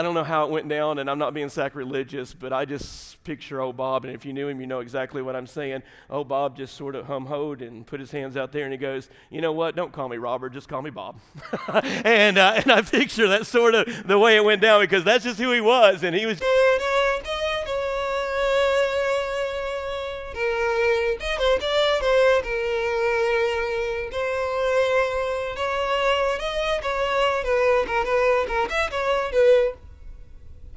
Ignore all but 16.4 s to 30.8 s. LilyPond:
\new Staff \with { instrumentName = "violin" } { \time 4/4 \tempo 4 = 144 c''4 cis''4 dis''4 cis''4~ | cis''1~ | cis''4. ais'2 dis''8 | c''8 d''4 c''4 ais'4.~ |
ais'2~ ais'8 c''4.~ | c''2 cis''2 | dis''4 cis''4. b'4 ais'8 | b'4 ais'8 e''8 cis''4 b'4 | }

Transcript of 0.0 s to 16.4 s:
don't know how it went down, and I'm not being sacrilegious, but I just picture old Bob, and if you knew him, you know exactly what I'm saying. Oh, Bob just sort of hum hoed and put his hands out there, and he goes, You know what? Don't call me Robert, just call me Bob. and, uh, and I picture that sort of the way it went down because that's just who he was, and he was